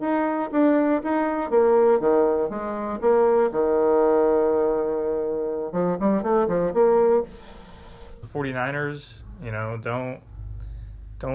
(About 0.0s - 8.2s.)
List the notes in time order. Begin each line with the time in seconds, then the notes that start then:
0.00 D#4
0.52 D4
1.03 D#4
1.50 A#3
1.99 D#3
2.49 G#3
3.00 A#3
3.52 D#3
5.72 F3
6.00 G3
6.22 A3
6.47 F3
6.73 A#3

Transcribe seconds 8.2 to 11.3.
49ers, you know, don't don't